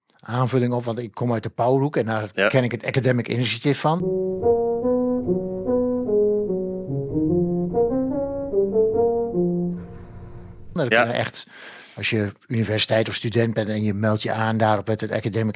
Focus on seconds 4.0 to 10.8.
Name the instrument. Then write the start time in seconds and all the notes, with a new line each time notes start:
tuba
4.00 F#3
4.42 A#3
4.82 B3
5.26 F#3
5.65 B3
6.06 G#3
6.47 F#3
6.88 C#3
7.11 D#3
7.28 F3
7.73 A#3
7.90 C4
8.10 C#4
8.51 G3
8.72 A3
8.94 A#3
9.33 F3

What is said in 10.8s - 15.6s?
Daar Ja. echt, als je universiteit of student bent en je meldt je aan daarop met het Academic